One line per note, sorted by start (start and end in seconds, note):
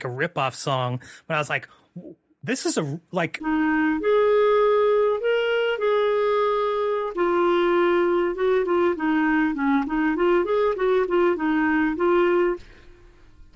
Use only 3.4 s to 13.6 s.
3.40 4.00 D#4
4.00 5.20 G#4
5.20 5.78 A#4
5.78 7.13 G#4
7.15 8.35 F4
8.35 8.65 F#4
8.65 8.95 F4
8.96 9.54 D#4
9.54 9.84 C#4
9.86 10.16 D#4
10.16 10.44 F4
10.44 10.74 G#4
10.76 11.06 F#4
11.08 11.36 F4
11.36 11.96 D#4
11.96 12.56 F4